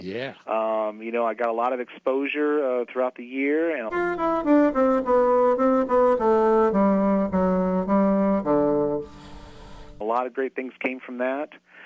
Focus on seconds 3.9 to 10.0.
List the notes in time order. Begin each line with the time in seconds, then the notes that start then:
3.90 F4
4.17 E4
4.44 D4
4.73 C4
5.04 B3
5.56 C4
5.88 B3
6.18 A3
6.72 G3
7.31 F#3
7.86 G3
8.43 D3